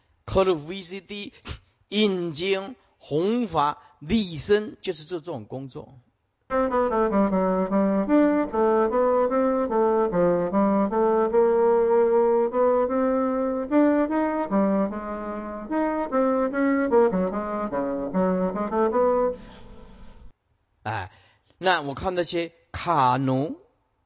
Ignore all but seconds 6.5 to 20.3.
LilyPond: \new Staff \with { instrumentName = "bassoon" } { \time 4/4 \tempo 4 = 150 c'8 b8 a8 g8 fis4 g4 | d'4 a4 b4 c'4 | a4 f4 g4 a4 | ais2. b4 |
c'2 d'4 dis'4 | g4 gis2 dis'4 | c'4 cis'4 ais8 fis8 gis4 | cis4 fis4 gis8 a8 b4 | }